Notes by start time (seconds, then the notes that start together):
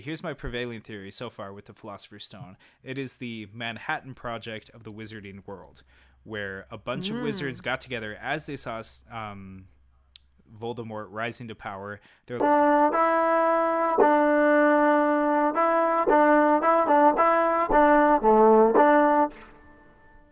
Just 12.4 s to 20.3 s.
12.40 D4
12.92 E4
14.00 D4
15.54 E4
16.09 D4
16.62 E4
16.87 D4
17.17 E4
17.71 D4
18.21 A3
18.76 D4